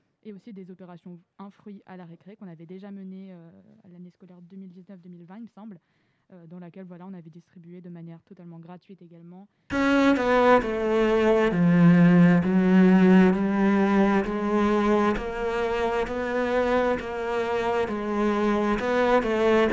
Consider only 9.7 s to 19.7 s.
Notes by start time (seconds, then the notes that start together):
9.71 C#4
10.16 B3
10.62 A3
11.51 F3
12.43 F#3
13.33 G3
14.25 G#3
15.16 A#3
16.07 B3
16.99 A#3
17.87 G#3
18.79 B3
19.22 A3